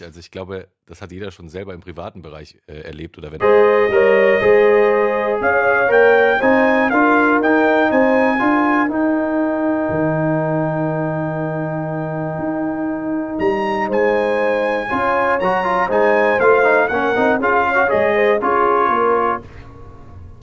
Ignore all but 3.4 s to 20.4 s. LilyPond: <<
  \new Staff \with { instrumentName = "trumpet" } { \time 4/4 \tempo 4 = 120 dis''1 | f''4 g''4 gis''4 f''4 | g''4 gis''2 g''4~ | g''1~ |
g''1 | ais''4 gis''2. | ais''4 gis''4 f''4 fis''4 | f''4 dis''4 cis''2 | }
  \new Staff \with { instrumentName = "horn" } { \time 4/4 c''4 cis''4 c''2 | cis''2 c''4 ais'4~ | ais'4 c''4 ais'2~ | ais'1~ |
ais'1~ | ais'4 c''2 cis''4~ | cis''4 c''2 ais'4 | gis'8 cis''4 c''8 gis'4 ais'4 | }
  \new Staff \with { instrumentName = "trombone" } { \time 4/4 gis'4 ais'4 gis'2~ | gis'4 ais'4 dis'4 f'4 | dis'2 f'4 dis'4~ | dis'1~ |
dis'1~ | dis'2. f'4 | fis'8 f'8 dis'4 f'8 dis'8 cis'8 dis'8 | f'8. fis'16 gis'4 f'2 | }
  \new Staff \with { instrumentName = "tuba" } { \time 4/4 gis4 g4 gis2 | cis'4 ais4 c'4 d'4 | dis'4 c'4 d'4 dis'4~ | dis'4 dis2.~ |
dis2 dis'2 | g4 gis2 cis'4 | fis4 gis4 a4 ais8 c'8 | cis'4 gis4 cis'4 ais4 | }
>>